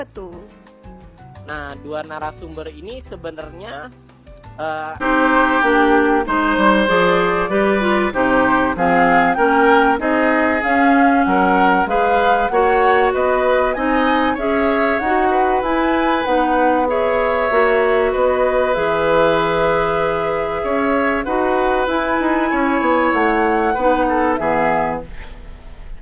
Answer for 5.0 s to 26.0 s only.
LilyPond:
<<
  \new Staff \with { instrumentName = "flute" } { \time 4/4 \tempo 4 = 96 c''4 g'4 c''4 d''4~ | d''4 c''4 f''4 g''4 | dis''4 f''4 fis''4 f''4 | fis''4 dis''4 gis''4 e''4 |
fis''4 gis''4 fis''4 e''4~ | e''4 dis''4 e''2~ | e''2 fis''4 gis''4~ | gis''4 fis''2 e''4 | }
  \new Staff \with { instrumentName = "oboe" } { \time 4/4 g'2 c''2 | b'4 g'4 gis'4 ais'4 | gis'2 ais'4 b'4 | cis''4 b'4 dis''4 cis''4~ |
cis''8 b'2~ b'8 cis''4~ | cis''4 b'2.~ | b'4 cis''4 b'2 | cis''2 b'8 a'8 gis'4 | }
  \new Staff \with { instrumentName = "clarinet" } { \time 4/4 dis'4 d'4 dis'4 gis'4 | g'8 f'8 dis'4 c'4 cis'4 | dis'4 cis'2 gis'4 | fis'2 dis'4 gis'4 |
fis'4 e'4 dis'4 gis'4 | fis'2 gis'2~ | gis'2 fis'4 e'4~ | e'2 dis'4 b4 | }
  \new Staff \with { instrumentName = "bassoon" } { \time 4/4 c'4 ais4 gis8 g8 f4 | g4 c4 f4 ais4 | c'4 cis'4 fis4 gis4 | ais4 b4 c'4 cis'4 |
dis'4 e'4 b2 | ais4 b4 e2~ | e4 cis'4 dis'4 e'8 dis'8 | cis'8 b8 a4 b4 e4 | }
>>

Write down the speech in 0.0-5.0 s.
tuh? nah dua narasumber ini sebenarnya eh,